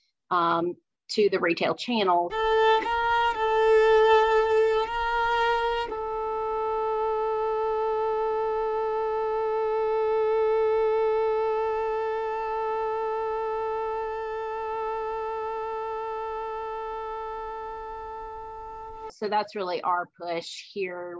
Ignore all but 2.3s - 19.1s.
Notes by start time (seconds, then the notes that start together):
2.30 A4
2.84 A#4
3.34 A4
4.86 A#4
5.89 A4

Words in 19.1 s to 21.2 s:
So that's really our push here.